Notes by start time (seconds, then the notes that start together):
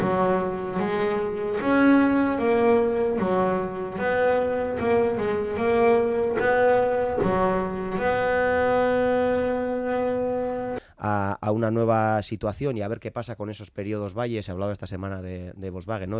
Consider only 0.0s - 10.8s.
0.00 F#3
0.79 G#3
1.60 C#4
2.38 A#3
3.18 F#3
3.98 B3
4.79 A#3
5.17 G#3
5.56 A#3
6.39 B3
7.22 F#3
7.97 B3